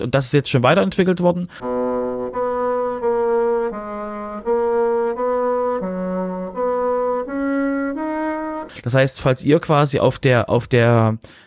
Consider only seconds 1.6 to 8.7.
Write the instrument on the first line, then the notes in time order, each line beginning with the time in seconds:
bassoon
1.60 B2
2.32 B3
3.00 A#3
3.70 G#3
4.44 A#3
5.15 B3
5.80 F#3
6.54 B3
7.26 C#4
7.94 D#4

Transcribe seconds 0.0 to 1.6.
Und das ist jetzt schon weiterentwickelt worden.